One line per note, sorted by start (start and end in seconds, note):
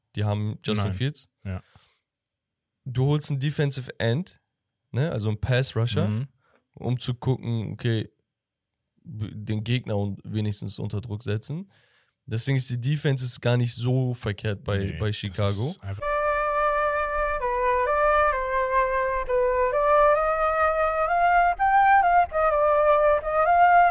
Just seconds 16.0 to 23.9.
16.00 17.40 D5
17.40 17.86 B4
17.86 18.32 D5
18.32 19.25 C5
19.27 19.72 B4
19.72 20.15 D5
20.15 21.07 D#5
21.07 21.54 F5
21.58 22.02 G5
22.02 22.25 F5
22.31 22.50 D#5
22.50 23.20 D5
23.22 23.45 D#5
23.45 23.90 F5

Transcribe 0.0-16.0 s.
Die haben Justin Nein. Fields. Ja. Du holst einen Defensive End, ne, also einen Pass Rusher, Mhm. um zu gucken, okay, den Gegner und wenigstens unter Druck setzen. Deswegen ist die Defense ist gar nicht so verkehrt bei, Nee, bei Chicago.